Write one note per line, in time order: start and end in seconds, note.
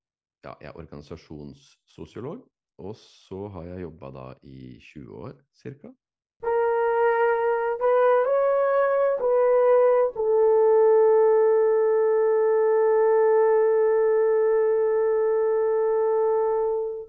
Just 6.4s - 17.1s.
6.42 7.80 A#4
7.80 8.25 B4
8.25 9.18 C#5
9.20 10.13 B4
10.15 17.09 A4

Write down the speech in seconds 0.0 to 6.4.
ja, jeg er organisasjonssosiolog. Og så har jeg jobba da i 20 år cirka